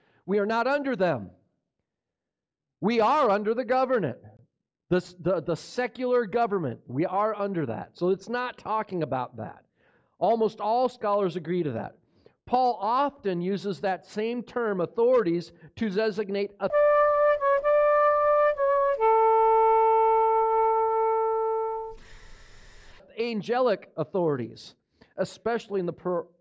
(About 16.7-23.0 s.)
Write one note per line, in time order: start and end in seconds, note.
16.70 17.37 D5
17.37 17.60 C#5
17.61 18.54 D5
18.54 18.96 C#5
18.96 21.96 A4